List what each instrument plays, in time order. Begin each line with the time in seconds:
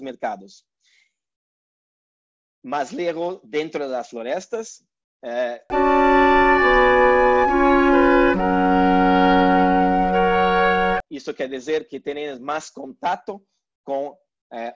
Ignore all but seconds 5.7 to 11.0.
5.70 bassoon C#4, clarinet F#4, oboe D5, flute A5
6.58 bassoon B3, flute G#5
7.45 bassoon C#4, clarinet F4, oboe C#5
7.92 oboe B4
8.33 bassoon F#3, clarinet C#4, oboe A#4, flute F#5
10.09 clarinet A#4, oboe C#5